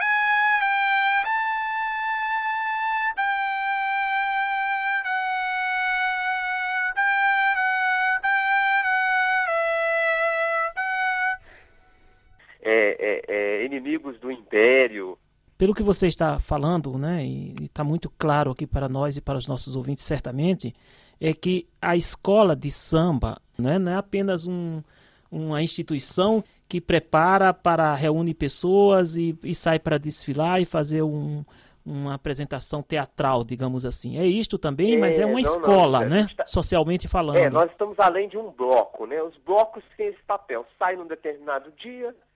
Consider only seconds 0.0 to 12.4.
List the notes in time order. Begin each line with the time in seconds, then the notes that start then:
0.00 G#5
0.61 G5
1.24 A5
3.16 G5
5.04 F#5
6.95 G5
7.55 F#5
8.22 G5
8.83 F#5
9.46 E5
10.75 F#5